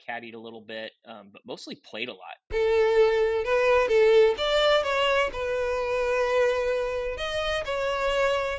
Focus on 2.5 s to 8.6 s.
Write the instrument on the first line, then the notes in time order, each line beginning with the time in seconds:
violin
2.51 A4
3.44 B4
3.88 A4
4.37 D5
4.83 C#5
5.33 B4
7.17 D#5
7.65 C#5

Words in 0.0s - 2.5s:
caddied a little bit, um, but mostly played a lot.